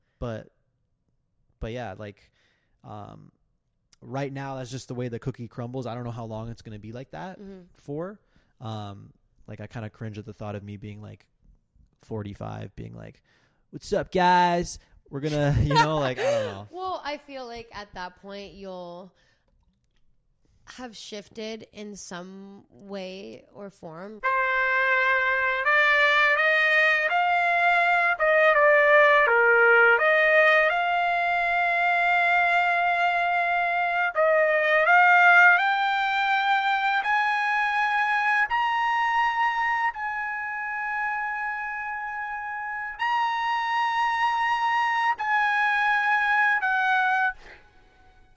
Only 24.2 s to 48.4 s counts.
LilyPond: \new Staff \with { instrumentName = "trumpet" } { \time 4/4 \tempo 4 = 83 c''2 d''4 dis''4 | f''4. dis''8 d''4 ais'4 | dis''4 f''2.~ | f''4.~ f''16 dis''4 f''4 g''16~ |
g''4.~ g''16 gis''2 ais''16~ | ais''4.~ ais''16 gis''2~ gis''16~ | gis''2 ais''2~ | ais''4 gis''2 fis''4 | }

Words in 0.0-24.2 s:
but but yeah, like um, right now that's just the way the cookie crumbles. I don't know how long it's going to be like that Mm-hmm. for. Um, like I kind of cringe at the thought of me being like 45, being like, "What's up, guys? We're gonna," you know, like I don't know. Well, I feel like at that point you'll have shifted in some way or form.